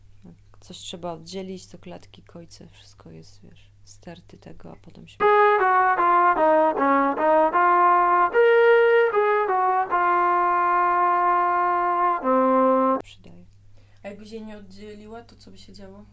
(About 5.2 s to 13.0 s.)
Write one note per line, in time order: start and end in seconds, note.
5.20 5.59 G#4
5.59 5.97 F#4
5.97 6.36 F4
6.36 6.75 D#4
6.77 7.16 C#4
7.17 7.52 D#4
7.52 8.30 F4
8.33 9.11 A#4
9.12 9.48 G#4
9.48 9.86 F#4
9.90 12.22 F4
12.22 13.00 C4